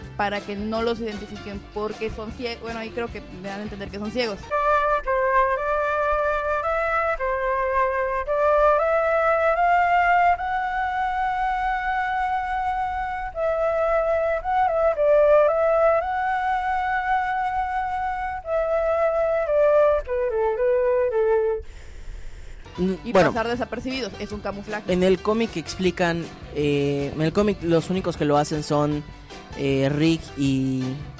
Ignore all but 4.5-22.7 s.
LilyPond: \new Staff \with { instrumentName = "flute" } { \time 4/4 \tempo 4 = 112 d''4 c''4 d''2 | e''4 c''2 d''4 | e''4. f''4. fis''4~ | fis''1~ |
fis''8 e''2 fis''8 e''8 d''8~ | d''8 e''4 fis''2~ fis''8~ | fis''2 e''2 | d''4 b'8 a'8 b'4 a'4 | }